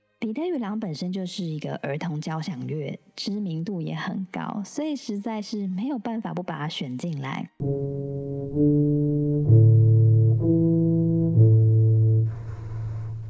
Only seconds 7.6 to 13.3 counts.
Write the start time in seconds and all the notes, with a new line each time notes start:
7.60 C#3
8.52 D3
9.46 A2
10.40 E3
11.35 A2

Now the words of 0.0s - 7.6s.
《彼得与狼》本身就是一个儿童交响乐，知名度也很高，所以实在是没有办法不把它选进来。